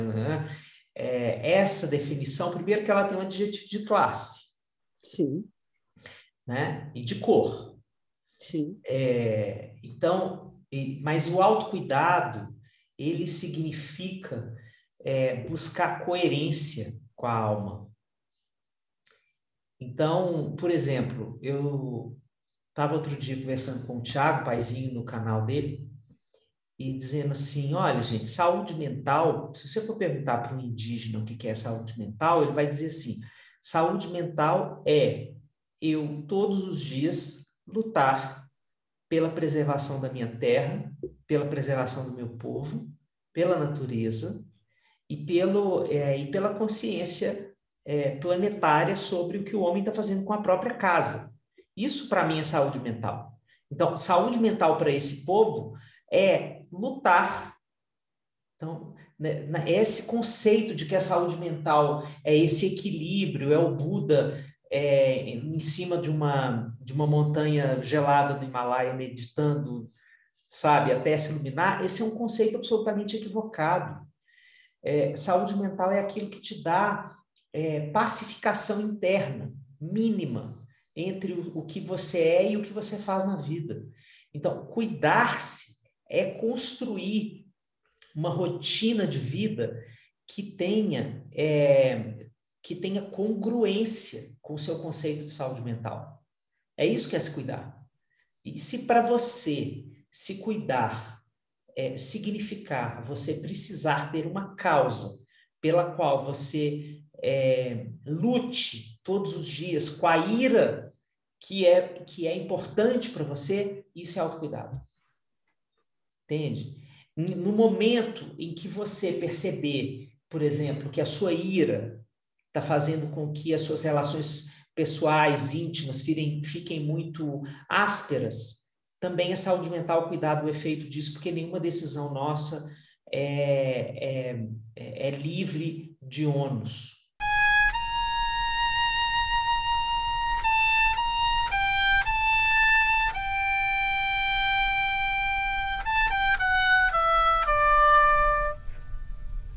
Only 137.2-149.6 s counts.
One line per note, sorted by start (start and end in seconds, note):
137.20 137.73 G#5
137.73 140.43 A#5
140.43 140.96 A5
140.96 141.50 A#5
141.50 142.05 G5
142.05 143.13 A5
143.13 145.84 G5
145.85 146.10 A5
146.10 146.37 G5
146.39 146.92 F#5
146.92 147.46 E5
147.46 148.54 D5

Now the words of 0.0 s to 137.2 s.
né, né é, essa definição, primeiro que ela tem um adjetivo de classe. Sim né? E de cor. Sim. É, então, e, mas o autocuidado, ele significa é, buscar coerência com a alma. Então, por exemplo, eu estava outro dia conversando com o Thiago, paizinho, no canal dele, e dizendo assim: olha, gente, saúde mental, se você for perguntar para um indígena o que é saúde mental, ele vai dizer assim: saúde mental é eu todos os dias lutar pela preservação da minha terra, pela preservação do meu povo, pela natureza e, pelo, é, e pela consciência é, planetária sobre o que o homem está fazendo com a própria casa. Isso, para mim, é saúde mental. Então, saúde mental para esse povo é lutar. Então, né, esse conceito de que a saúde mental é esse equilíbrio, é o Buda é, em cima de uma, de uma montanha gelada do Himalaia, meditando, sabe, até se iluminar, esse é um conceito absolutamente equivocado. É, saúde mental é aquilo que te dá é, pacificação interna, mínima, entre o, que você é e o que você faz na vida. Então, cuidar-se é construir uma rotina de vida que tenha é, que tenha congruência com o seu conceito de saúde mental. É isso que é se cuidar. E se para você se cuidar é, significar você precisar ter uma causa pela qual você é, lute todos os dias com a ira que é, que é importante para você, isso é autocuidado. Entende? No momento em que você perceber, por exemplo, que a sua ira está fazendo com que as suas relações pessoais, íntimas, fiquem, fiquem muito ásperas, também a saúde mental cuidar do efeito disso, porque nenhuma decisão nossa é, é, é livre de ônus.